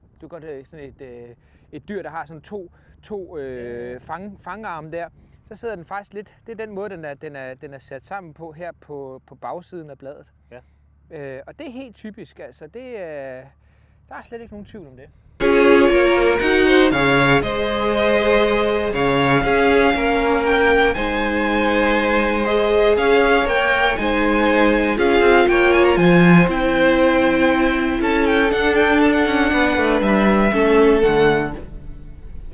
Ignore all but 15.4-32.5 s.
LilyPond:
<<
  \new Staff \with { instrumentName = "violin" } { \time 4/4 \tempo 4 = 119 cis''2 fis''4 f''4 | dis''2. f''4~ | f''2 g''4 gis''4~ | gis''2 dis''4 f''4 |
g''4 gis''2 f''4 | g''8 gis''16 ais''16 gis''4 g''2~ | g''4 a''8 g''8 fis''8 g''8 a''16 fis''8.~ | fis''4 e''2 fis''4 | }
  \new Staff \with { instrumentName = "violin" } { \time 4/4 gis'4 ais'4. c''8 cis''4 | c''2. cis''4 | gis'4 ais'2 c''4~ | c''2. cis''4~ |
cis''4 c''2 gis'4 | cis''4 c''2.~ | c''4 a'2. | b'2 a'2 | }
  \new Staff \with { instrumentName = "viola" } { \time 4/4 f'2 fis'4 gis'4~ | gis'1 | cis'2. dis'4~ | dis'2 gis'2 |
ais'4 dis'2 f'4~ | f'2 e'2~ | e'2 d'2~ | d'2 cis'4 a4 | }
  \new Staff \with { instrumentName = "cello" } { \time 4/4 cis'4 ais4 dis'4 cis4 | gis2. cis4 | cis'4 ais2 gis4~ | gis2. cis'4 |
ais4 gis2 cis'8 c'8 | ais4 f4 c'2~ | c'4 cis'4 d'4. cis'8 | b8 a8 g4 a4 d4 | }
>>